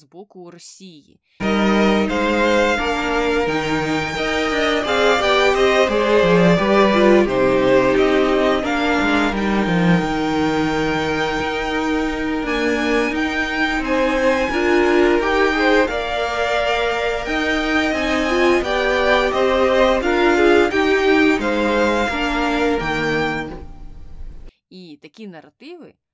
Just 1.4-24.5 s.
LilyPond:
<<
  \new Staff \with { instrumentName = "violin" } { \time 4/4 \tempo 4 = 87 dis''4 f''2 g''4~ | g''4 f''8 g''8 dis''8 d''4.~ | d''8 c''4 dis''4 f''4 g''8~ | g''1 |
gis''4 g''4 gis''2 | g''4 f''2 g''4 | gis''4 g''4 dis''4 f''4 | g''4 f''2 g''4 | }
  \new Staff \with { instrumentName = "violin" } { \time 4/4 ais'4 c''4 ais'2 | dis''4 d''4 c''4. b'8~ | b'8 g'2 ais'4.~ | ais'1~ |
ais'2 c''4 ais'4~ | ais'8 c''8 d''2 dis''4~ | dis''4 d''4 c''4 ais'8 gis'8 | g'4 c''4 ais'2 | }
  \new Staff \with { instrumentName = "viola" } { \time 4/4 dis'2 d'4 dis'4 | ais'4 gis'8 g'4 gis'4 g'8 | f'8 dis'2 d'4 dis'8~ | dis'1 |
ais4 dis'2 f'4 | g'8 gis'8 ais'2. | dis'8 f'8 g'2 f'4 | dis'2 d'4 ais4 | }
  \new Staff \with { instrumentName = "cello" } { \time 4/4 g4 gis4 ais4 dis4 | dis'8 d'8 c'8 b8 c'8 gis8 f8 g8~ | g8 c4 c'4 ais8 gis8 g8 | f8 dis2 dis'4. |
d'4 dis'4 c'4 d'4 | dis'4 ais2 dis'4 | c'4 b4 c'4 d'4 | dis'4 gis4 ais4 dis4 | }
>>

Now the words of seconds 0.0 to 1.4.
боку Росії.